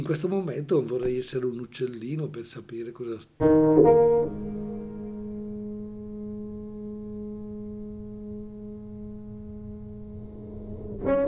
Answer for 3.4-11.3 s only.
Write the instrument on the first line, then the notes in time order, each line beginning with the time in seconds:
tuba
3.40 D#3
3.84 A#3
4.25 G#3
11.05 C#4